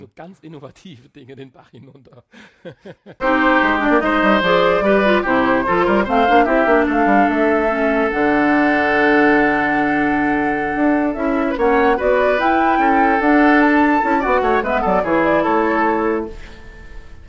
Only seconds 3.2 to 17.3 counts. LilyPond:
<<
  \new Staff \with { instrumentName = "flute" } { \time 4/4 \tempo 4 = 147 c''4. d''8 dis''4 d''4~ | d''4 c''2 f''4 | e''4 f''4 e''2 | fis''1~ |
fis''2.~ fis''8 e''8~ | e''8 fis''4 d''4 g''4.~ | g''8 fis''4 a''4. fis''4 | e''8 d''8 cis''8 d''8 cis''2 | }
  \new Staff \with { instrumentName = "oboe" } { \time 4/4 g'2 c''2 | b'4 g'4 a'8 ais'8 c''4 | g'4 a'2.~ | a'1~ |
a'1~ | a'16 b'16 cis''4 b'2 a'8~ | a'2. d''8 cis''8 | b'8 a'8 gis'4 a'2 | }
  \new Staff \with { instrumentName = "clarinet" } { \time 4/4 dis'4. d'8 dis'4 gis'4 | g'8 f'8 e'4 f'4 c'8 d'8 | e'8 d'2~ d'8 cis'4 | d'1~ |
d'2.~ d'8 e'8~ | e'8 cis'4 fis'4 e'4.~ | e'8 d'2 e'8 fis'4 | b4 e'2. | }
  \new Staff \with { instrumentName = "bassoon" } { \time 4/4 c'4 gis8. ais16 gis8 g8 f4 | g4 c4 f8 g8 a8 ais8 | c'8 ais8 a8 g8 a2 | d1~ |
d2~ d8 d'4 cis'8~ | cis'8 ais4 b4 e'4 cis'8~ | cis'8 d'2 cis'8 b8 a8 | gis8 fis8 e4 a2 | }
>>